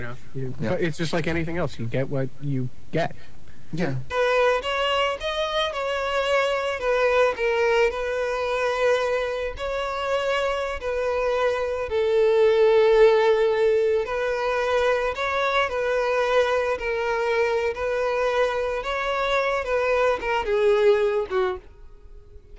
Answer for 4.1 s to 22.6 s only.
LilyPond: \new Staff \with { instrumentName = "violin" } { \time 4/4 \tempo 4 = 110 b'4 cis''4 dis''4 cis''4~ | cis''4 b'4 ais'4 b'4~ | b'2 cis''2~ | cis''16 b'2 a'4.~ a'16~ |
a'2~ a'16 b'4.~ b'16~ | b'16 cis''4 b'2 ais'8.~ | ais'4 b'2 cis''4~ | cis''8 b'4 ais'8 gis'4. fis'8 | }